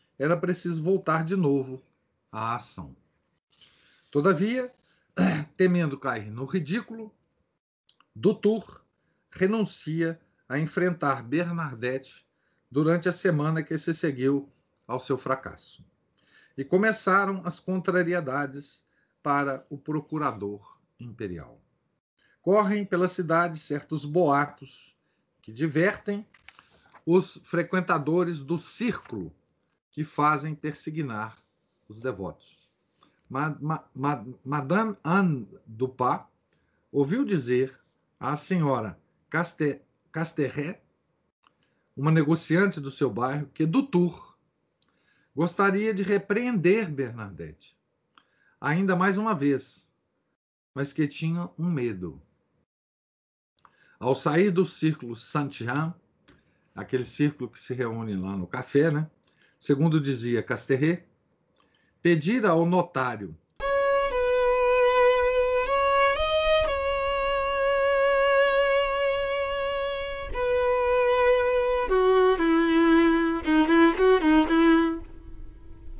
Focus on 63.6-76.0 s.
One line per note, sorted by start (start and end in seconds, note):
63.60 64.11 C#5
64.11 65.66 B4
65.66 66.16 C#5
66.16 66.67 D#5
66.67 70.29 C#5
70.33 71.88 B4
71.89 72.38 F#4
72.38 73.42 E4
73.44 73.68 D#4
73.68 73.94 E4
73.98 74.21 F#4
74.21 74.47 D#4
74.48 75.00 E4